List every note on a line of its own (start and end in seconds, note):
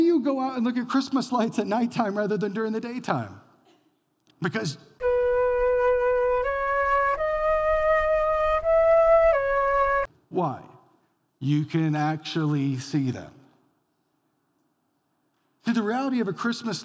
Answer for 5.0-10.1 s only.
5.00 6.43 B4
6.43 7.16 C#5
7.17 8.61 D#5
8.62 9.32 E5
9.32 10.05 C#5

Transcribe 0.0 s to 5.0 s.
do you go out and look at Christmas lights at nighttime rather than during the daytime? Because